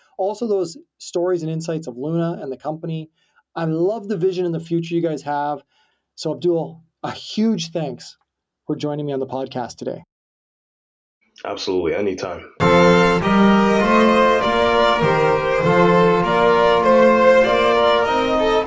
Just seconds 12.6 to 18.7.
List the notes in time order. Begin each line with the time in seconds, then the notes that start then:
12.60 F3 C4 A4 F5
13.20 G3 G4 A#4 D#5
13.79 A3 F4 C5
14.41 A#3 A#4 D5
15.01 D#3 G4 C5
15.63 F3 F4 A4
16.23 A#3 A#4 D5
16.82 A3 C5
17.44 A#3 D5
17.74 A#4
18.04 C4 D#4 D#5
18.39 A4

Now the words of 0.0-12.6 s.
Also, those stories and insights of Luna and the company. I love the vision and the future you guys have. So, Abdul, a huge thanks for joining me on the podcast today. Absolutely, anytime.